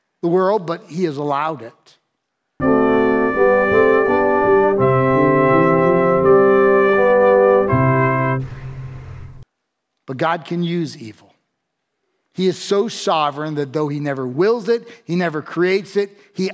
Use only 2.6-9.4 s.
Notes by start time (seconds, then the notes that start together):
2.60 A3 C4 F#4 D5
3.33 G3 B3 G4
3.69 A3 C4
4.06 B3 D4
4.44 G3
4.75 C3 C4 E5
5.13 D3
5.50 E3
5.83 F3
6.22 G3 D5
6.95 B3
7.66 C3 E4 C5